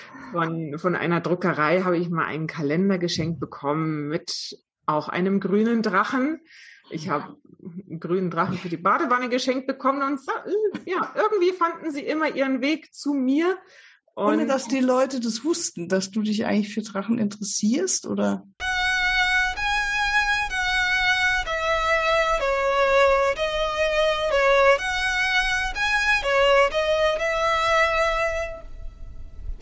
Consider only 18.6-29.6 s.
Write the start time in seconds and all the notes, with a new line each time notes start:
18.60 F#5
19.56 G#5
20.49 F#5
21.46 E5
22.40 C#5
23.36 D#5
24.31 C#5
24.78 F#5
25.75 G#5
26.22 C#5
26.71 D#5
27.18 E5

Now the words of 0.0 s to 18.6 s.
Von, von einer Druckerei habe ich mal einen Kalender geschenkt bekommen mit auch einem grünen Drachen. Ich habe einen grünen Drachen für die Badewanne geschenkt bekommen und ja, irgendwie fanden sie immer ihren Weg zu mir. Und Ohne dass die Leute das wussten, dass du dich eigentlich für Drachen interessierst, oder?